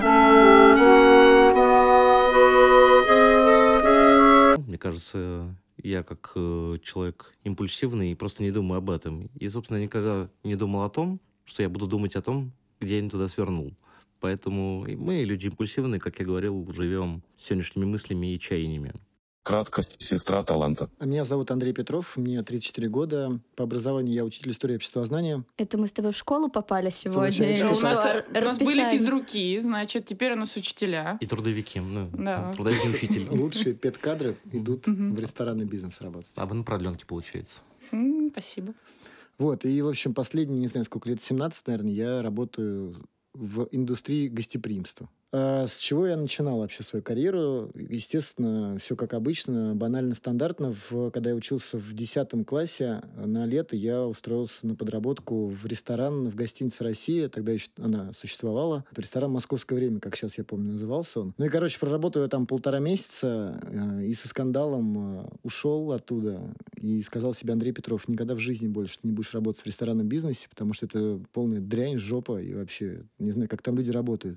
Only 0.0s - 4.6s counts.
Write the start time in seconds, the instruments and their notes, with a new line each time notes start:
0.00 bassoon A3, clarinet C#4, saxophone A4, oboe E5
0.38 saxophone G4
0.75 bassoon A#3, saxophone F#4, oboe F#5
1.53 bassoon B3, clarinet B3, oboe D#5
2.27 clarinet F#4, saxophone B4
3.04 bassoon C4, clarinet G#4, saxophone D#5
3.42 clarinet A4
3.82 bassoon C#4, clarinet G#4, oboe E5
4.16 saxophone C#5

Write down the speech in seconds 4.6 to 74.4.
Мне кажется, я как э, человек импульсивный и просто не думаю об этом. И, собственно, никогда не думал о том, что я буду думать о том, где я не туда свернул. Поэтому мы, люди импульсивные, как я говорил, живем сегодняшними мыслями и чаяниями. Краткость– сестра таланта. А Меня зовут Андрей Петров, мне 34 года. По образованию я учитель истории обществознания. Это мы с тобой в школу попали сегодня? Получается, что у, нас, у нас были физруки, значит, теперь у нас учителя. И трудовики. Ну, Да. Трудовики учитель. Лучшие педкадры идут в ресторанный бизнес работать. А вы на продленке, получается. Спасибо. Вот, и, в общем, последние, не знаю, сколько лет, 17, наверное, я работаю в индустрии гостеприимства. А с чего я начинал вообще свою карьеру? Естественно, все как обычно, банально, стандартно. В, когда я учился в 10 классе, на лето я устроился на подработку в ресторан в гостинице «Россия». Тогда еще она существовала. Это ресторан «Московское время», как сейчас я помню, назывался он. Ну и, короче, проработал я там полтора месяца э, и со скандалом э, ушел оттуда и сказал себе Андрей Петров, никогда в жизни больше не будешь работать в ресторанном бизнесе, потому что это полная дрянь, жопа и вообще не знаю, как там люди работают.